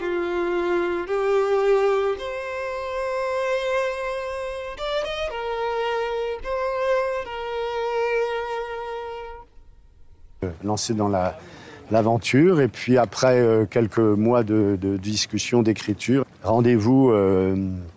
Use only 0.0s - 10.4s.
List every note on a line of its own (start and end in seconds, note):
0.00 1.07 F4
1.07 2.16 G4
2.18 4.77 C5
4.77 5.04 D5
5.04 5.30 D#5
5.30 6.39 A#4
6.43 7.24 C5
7.24 9.43 A#4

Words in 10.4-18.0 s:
lancé dans la l'aventure et puis après euh, quelques mois de, discussion d'écriture rendez-vous euh,